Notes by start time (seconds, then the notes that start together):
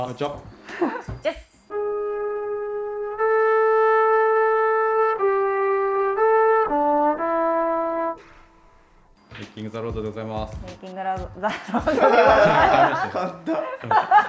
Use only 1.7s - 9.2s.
1.70 G#4
3.18 A4
5.18 G4
6.17 A4
6.68 D4
7.17 E4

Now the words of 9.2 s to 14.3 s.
メイキングザロードでございます。メイキングラブザロードでございます。噛んだ